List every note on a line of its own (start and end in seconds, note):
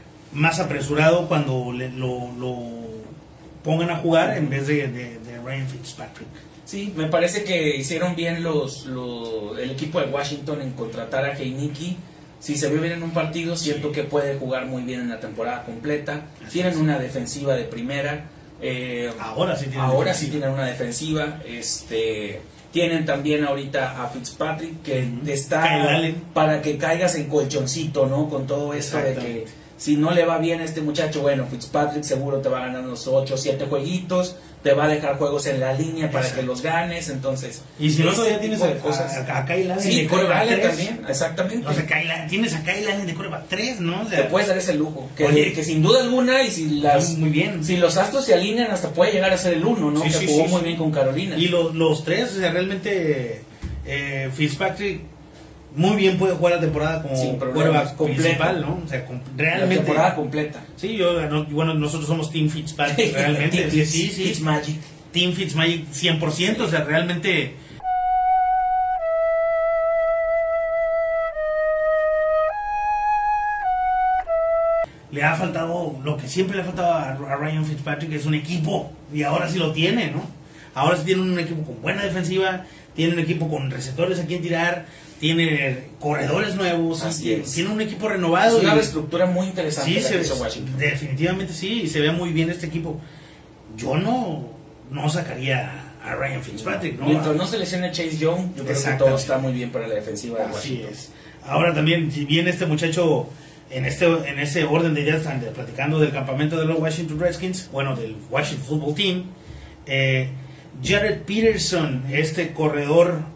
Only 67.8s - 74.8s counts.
67.80 68.97 F#5
68.97 71.31 E5
71.31 72.49 D#5
72.49 73.62 G#5
73.62 74.21 F#5
74.26 74.84 E5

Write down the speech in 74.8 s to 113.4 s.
le ha faltado lo que siempre le ha faltado a, a Ryan Fitzpatrick, es un equipo, y ahora sí lo tiene, ¿no? Ahora sí tiene un equipo con buena defensiva, tiene un equipo con receptores a quien tirar, tiene corredores nuevos, Así tiene, un equipo Es renovado. una y- reestructura muy interesante sí, se, Washington. definitivamente sí, y se ve muy bien este equipo. Yo no, no sacaría a Ryan Fitzpatrick, ¿no? Mientras no se lesione Chase Young, yo creo que todo está muy bien para la defensiva de Así Washington. es. Ahora también, si bien este muchacho, en este en ese orden de ideas, están platicando del campamento de los Washington Redskins, bueno, del Washington Football Team, eh, Jared Peterson, este corredor